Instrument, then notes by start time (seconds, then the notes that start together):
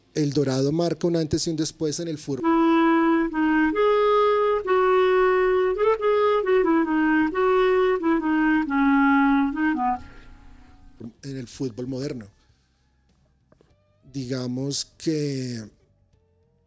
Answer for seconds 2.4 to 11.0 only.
clarinet
2.40 E4
3.29 D#4
3.72 G#4
4.64 F#4
5.75 G#4
5.83 A4
5.99 G#4
6.43 F#4
6.63 E4
6.84 D#4
7.32 F#4
7.99 E4
8.19 D#4
8.66 C#4
9.52 D#4
9.74 B3